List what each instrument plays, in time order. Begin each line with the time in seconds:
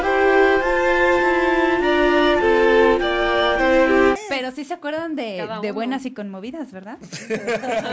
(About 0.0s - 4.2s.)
0.00 cello E4, viola G4, violin C5, clarinet G5
0.60 cello F4, viola F4, clarinet A5
1.21 cello E4
1.79 cello D4, violin D5, clarinet A#5
2.35 cello C4, violin A4, clarinet A5
2.98 cello A#3, violin D5, clarinet G5
3.57 cello C4, viola E4, violin C5
3.87 violin G4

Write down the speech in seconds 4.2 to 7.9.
Pero sí se acuerdan de, buenas y conmovidas, ¿verdad?